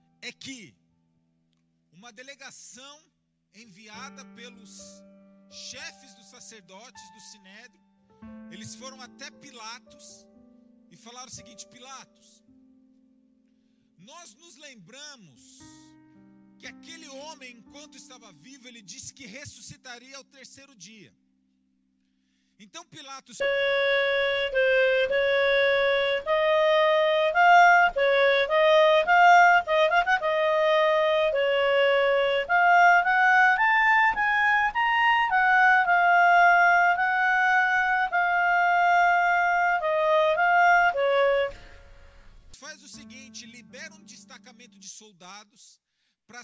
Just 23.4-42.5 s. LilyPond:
\new Staff \with { instrumentName = "clarinet" } { \time 4/4 \tempo 4 = 106 cis''2 c''4 cis''4~ | cis''4 dis''2 f''4 | cis''4 dis''4 f''4 dis''8 f''16 fis''16 | dis''2 cis''2 |
f''4 fis''4 a''4 gis''4 | ais''4 fis''4 f''2 | fis''2 f''2~ | f''4 dis''4 f''4 cis''4 | }